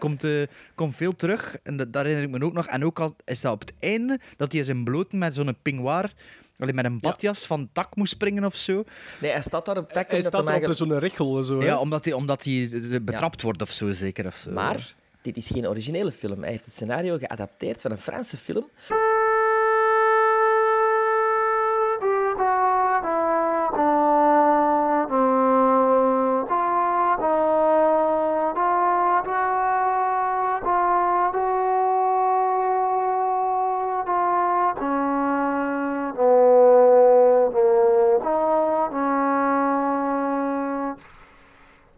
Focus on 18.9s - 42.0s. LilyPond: \new Staff \with { instrumentName = "trombone" } { \time 4/4 \tempo 4 = 87 a'1~ | a'8 g'8 fis'4 e'4 d'4~ | d'4 c'2 f'4 | dis'2 f'4 fis'4~ |
fis'4 f'4 fis'2~ | fis'2 f'4 cis'4~ | cis'4 b2 ais4 | dis'4 cis'2. | }